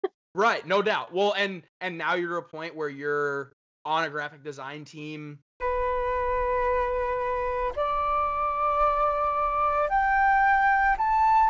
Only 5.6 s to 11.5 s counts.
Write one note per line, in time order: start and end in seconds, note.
5.60 7.72 B4
7.75 9.89 D5
9.89 10.96 G5
10.97 11.50 A5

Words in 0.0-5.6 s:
Right, no doubt. Well, and and now you're at a point where you're on a graphic design team